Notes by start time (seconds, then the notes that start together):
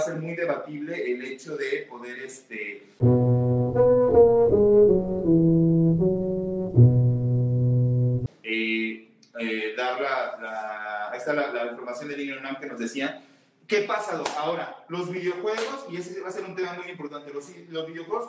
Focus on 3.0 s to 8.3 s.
3.01 B2
3.74 B3
4.12 A#3
4.51 G#3
4.87 F#3
5.24 E3
5.98 F#3
6.75 B2